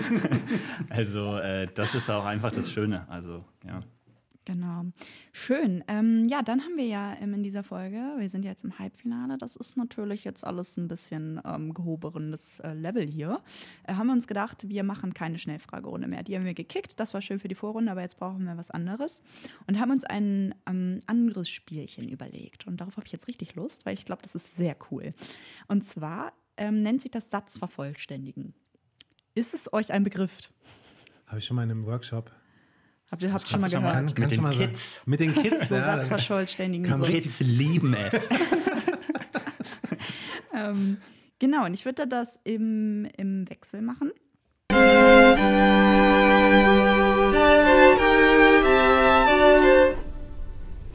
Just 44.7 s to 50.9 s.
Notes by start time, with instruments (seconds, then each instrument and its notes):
44.70 cello G#3, viola C4, violin C5 F5
45.35 cello G3, viola D4, violin B4 G5
46.64 viola G4
47.31 cello D4, violin D5 A5
47.65 viola F#4, violin C5
47.95 cello D#4, viola G4, violin A#4 G5
48.62 cello C4, violin E5 A5
49.26 cello D4, viola F#4, violin D5
49.62 violin C5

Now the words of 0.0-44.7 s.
also, äh, das ist auch einfach das Schöne. Also, ja. Genau. Schön. Ähm, ja, dann haben wir ja ähm, in dieser Folge, wir sind ja jetzt im Halbfinale, das ist natürlich jetzt alles ein bisschen ähm, gehobenes äh, Level hier. Äh, haben wir uns gedacht, wir machen keine Schnellfragerunde mehr. Die haben wir gekickt, das war schön für die Vorrunde, aber jetzt brauchen wir was anderes. Und haben uns ein ähm, anderes Spielchen überlegt. Und darauf habe ich jetzt richtig Lust, weil ich glaube, das ist sehr cool. Und zwar ähm, nennt sich das Satzvervollständigen. Ist es euch ein Begriff? Habe ich schon mal in einem Workshop. Habt ihr habt ihr schon mal schon mal gehört? Mit den mal sagen? Kids. Mit den Kids. So ja, Satzvervollständigen. Kann so. Kids lieben es. Ähm, genau, und ich würde das im, im Wechsel machen.